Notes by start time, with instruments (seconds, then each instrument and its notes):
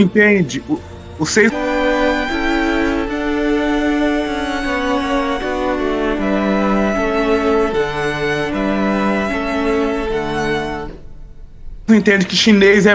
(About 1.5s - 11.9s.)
1.50 cello B3, viola D4, violin B4 G5
2.28 cello C#4, viola E4, violin A4
3.07 cello D4, viola D4, violin F#5
4.25 cello C#4
4.61 cello B3, viola C#4, violin C#5
5.01 cello A#3
5.40 cello B3, viola D4, violin F#4
5.78 cello A3
6.18 cello G3, violin B4 E5
6.93 cello A3, viola C#4, violin A4
7.73 cello D3, viola D4, violin F#5
8.51 cello G3, violin B4 E5
9.27 cello A3, viola C#4, violin A4
10.09 cello D3, viola A3, violin F#5